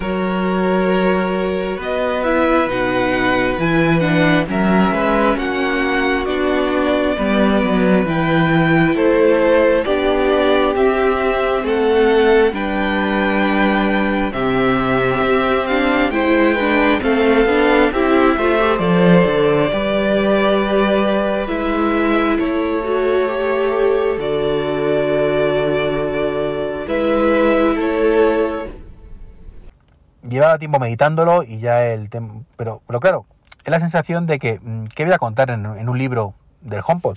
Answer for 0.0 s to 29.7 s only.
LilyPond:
<<
  \new Staff \with { instrumentName = "violin" } { \time 4/4 \tempo 4 = 67 cis''2 dis''8 e''8 fis''4 | gis''8 fis''8 e''4 fis''4 d''4~ | d''4 g''4 c''4 d''4 | e''4 fis''4 g''2 |
e''4. f''8 g''4 f''4 | e''4 d''2. | e''4 cis''2 d''4~ | d''2 e''4 cis''4 | }
  \new Staff \with { instrumentName = "violin" } { \time 4/4 ais'2 b'2~ | b'4 ais'8 b'8 fis'2 | b'2 a'4 g'4~ | g'4 a'4 b'2 |
g'2 c''8 b'8 a'4 | g'8 c''4. b'2~ | b'4 a'2.~ | a'2 b'4 a'4 | }
  \new Staff \with { instrumentName = "viola" } { \time 4/4 fis'2~ fis'8 e'8 dis'4 | e'8 d'8 cis'2 d'4 | b4 e'2 d'4 | c'2 d'2 |
c'4. d'8 e'8 d'8 c'8 d'8 | e'8 f'16 g'16 a'4 g'2 | e'4. fis'8 g'4 fis'4~ | fis'2 e'2 | }
  \new Staff \with { instrumentName = "cello" } { \time 4/4 fis2 b4 b,4 | e4 fis8 gis8 ais4 b4 | g8 fis8 e4 a4 b4 | c'4 a4 g2 |
c4 c'4 gis4 a8 b8 | c'8 a8 f8 d8 g2 | gis4 a2 d4~ | d2 gis4 a4 | }
>>